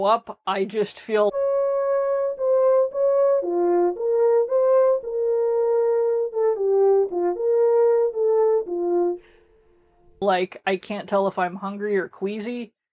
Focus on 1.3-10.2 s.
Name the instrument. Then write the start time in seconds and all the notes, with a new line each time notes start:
horn
1.30 C#5
2.37 C5
2.91 C#5
3.42 F4
3.96 A#4
4.48 C5
5.03 A#4
6.32 A4
6.56 G4
7.10 F4
7.35 A#4
8.13 A4
8.66 F4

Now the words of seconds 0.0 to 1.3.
up. I just feel